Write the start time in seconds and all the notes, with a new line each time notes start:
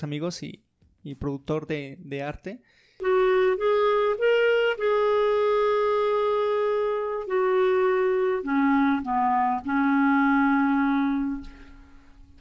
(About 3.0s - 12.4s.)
3.00 F#4
3.57 G#4
4.18 A#4
4.77 G#4
7.27 F#4
8.43 C#4
9.02 B3
9.64 C#4